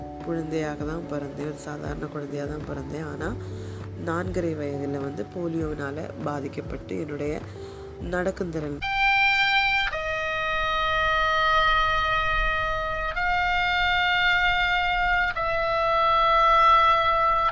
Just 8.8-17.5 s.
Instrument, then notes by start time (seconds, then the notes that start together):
oboe
8.81 G5
9.92 D#5
13.15 F5
15.35 E5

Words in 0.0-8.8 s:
குழந்தையாக தான் பிறந்தேன் ஒரு சாதாரண குழந்தையாக தான் பிறந்தேன் ஆனால் நான்கரை வயதில் வந்து போலியோவினால் பாதிக்கப்பட்டு என்னுடைய நடக்கும் திறன்